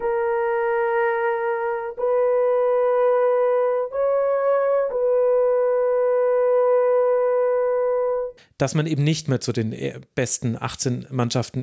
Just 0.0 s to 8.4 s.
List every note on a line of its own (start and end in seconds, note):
0.00 1.95 A#4
1.97 3.91 B4
3.91 4.90 C#5
4.90 8.35 B4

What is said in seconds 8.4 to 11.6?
dass man eben nicht mehr zu den besten 18 Mannschaften